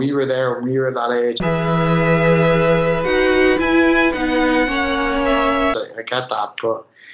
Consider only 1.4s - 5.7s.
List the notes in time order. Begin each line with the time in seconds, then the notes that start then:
1.40 E3 G#4 B4 E5
3.04 D#4 F#4 F#5
3.57 E4 G#5
4.12 B3 D#4 F#5
4.66 A#3 C#4 C#5
5.25 E5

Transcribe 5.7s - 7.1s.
I, I get that, but